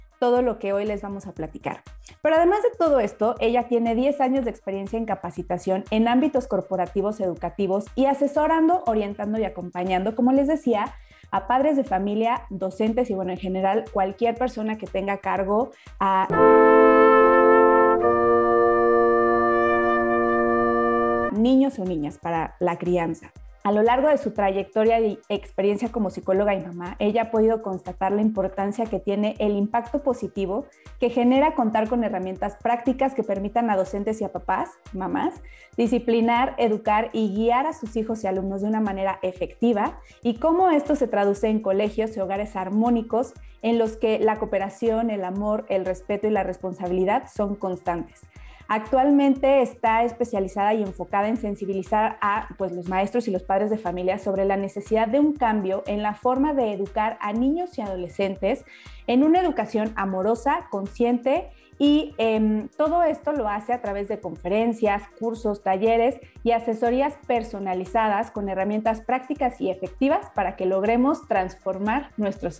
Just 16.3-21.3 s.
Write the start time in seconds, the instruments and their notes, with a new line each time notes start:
16.30 tuba A3, trombone C4, horn E4, trumpet A4
17.18 horn F4
17.98 trombone A#3, tuba A#3, trumpet D5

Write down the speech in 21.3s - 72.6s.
niños o niñas para la crianza. A lo largo de su trayectoria y experiencia como psicóloga y mamá, ella ha podido constatar la importancia que tiene el impacto positivo que genera contar con herramientas prácticas que permitan a docentes y a papás, mamás, disciplinar, educar y guiar a sus hijos y alumnos de una manera efectiva y cómo esto se traduce en colegios y hogares armónicos en los que la cooperación, el amor, el respeto y la responsabilidad son constantes. Actualmente está especializada y enfocada en sensibilizar a pues, los maestros y los padres de familia sobre la necesidad de un cambio en la forma de educar a niños y adolescentes en una educación amorosa, consciente y em, todo esto lo hace a través de conferencias, cursos, talleres y asesorías personalizadas con herramientas prácticas y efectivas para que logremos transformar nuestros